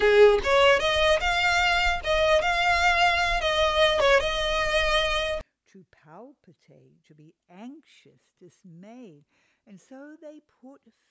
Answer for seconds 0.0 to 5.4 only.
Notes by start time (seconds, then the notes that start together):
0.00 G#4
0.43 C#5
0.79 D#5
1.20 F5
2.04 D#5
2.41 F5
3.41 D#5
4.00 C#5
4.20 D#5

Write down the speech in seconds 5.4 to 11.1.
to palpitate, to be anxious, dismayed. And so they put